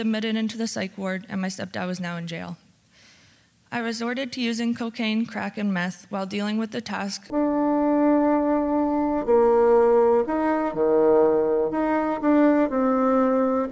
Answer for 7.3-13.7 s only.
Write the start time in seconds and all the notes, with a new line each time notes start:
7.30 D4
9.25 A#3
10.26 D#4
10.74 D#3
11.70 D#4
12.21 D4
12.70 C4